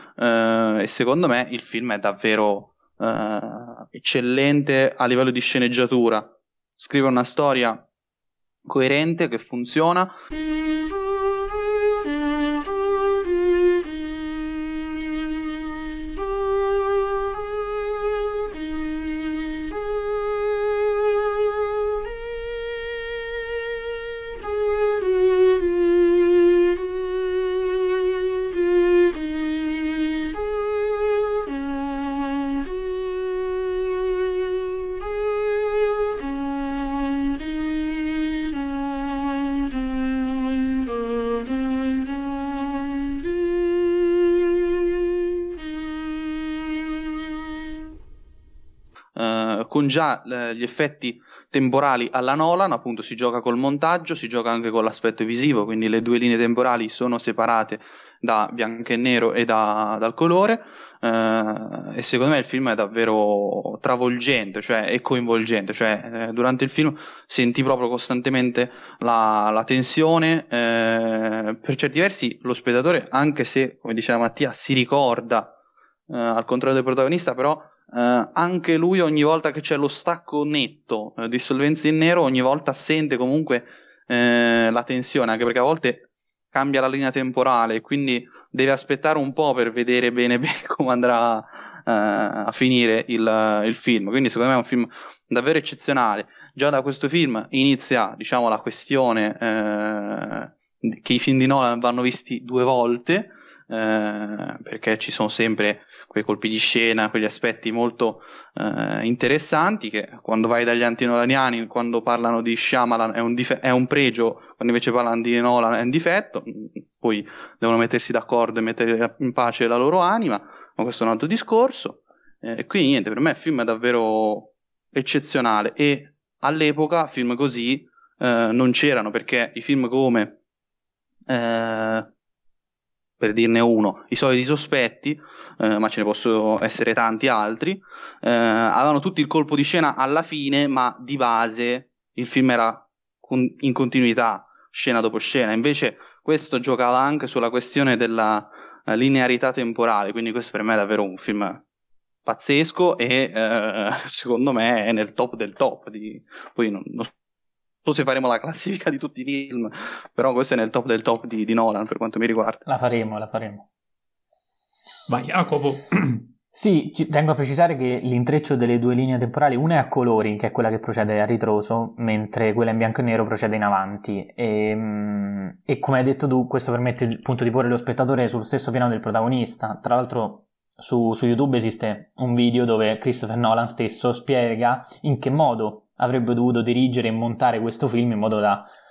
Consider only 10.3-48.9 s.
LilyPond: \new Staff \with { instrumentName = "viola" } { \time 4/4 \tempo 4 = 51 dis'8 g'8 gis'8 d'8 g'8 f'8 dis'4~ | dis'4 g'4 gis'4 dis'4 | gis'2 ais'2 | gis'8 fis'8 f'4 fis'4. f'8 |
dis'4 gis'4 cis'4 fis'4~ | fis'4 gis'4 cis'4 dis'4 | cis'4 c'4 ais8 c'8 cis'4 | f'2 dis'2 | }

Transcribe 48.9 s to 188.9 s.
eh, con già eh, gli effetti temporali alla Nolan, appunto si gioca col montaggio, si gioca anche con l'aspetto visivo, quindi le due linee temporali sono separate da bianco e nero e da, dal colore eh, e secondo me il film è davvero travolgente cioè, e coinvolgente cioè, eh, durante il film senti proprio costantemente la, la tensione eh, per certi versi lo spettatore anche se come diceva Mattia si ricorda eh, al contrario del protagonista però Uh, anche lui ogni volta che c'è lo stacco netto uh, di solvenza in nero, ogni volta sente comunque uh, la tensione, anche perché a volte cambia la linea temporale, quindi deve aspettare un po' per vedere bene, bene come andrà uh, a finire il, il, film. Quindi secondo me è un film davvero eccezionale. Già da questo film inizia, diciamo, la questione uh, che i film di Nolan vanno visti due volte. Uh, perché ci sono sempre quei colpi di scena, quegli aspetti molto eh, interessanti che quando vai dagli antinolaniani, quando parlano di Shyamalan è un, dif- è un pregio, quando invece parlano di Nolan è un difetto, poi devono mettersi d'accordo e mettere in pace la loro anima, ma questo è un altro discorso. E eh, quindi niente, per me il film è davvero eccezionale e all'epoca film così eh, non c'erano perché i film come eh, per dirne uno, i soliti sospetti, eh, ma ce ne possono essere tanti altri, eh, avevano tutti il colpo di scena alla fine, ma di base il film era con- in continuità, scena dopo scena. Invece questo giocava anche sulla questione della uh, linearità temporale, quindi questo per me è davvero un film pazzesco e uh, secondo me è nel top del top. Di... Poi non, non so se faremo la classifica di tutti i film, però questo è nel top del top di, di Nolan per quanto mi riguarda. La faremo, la faremo. Vai Jacopo. Sì, ci, tengo a precisare che l'intreccio delle due linee temporali, una è a colori, che è quella che procede a ritroso, mentre quella in bianco e nero procede in avanti. E, ehm, e come hai detto tu, questo permette appunto di porre lo spettatore sullo stesso piano del protagonista. Tra l'altro su, su YouTube esiste un video dove Christopher Nolan stesso spiega in che modo avrebbe dovuto dirigere e montare questo film in modo da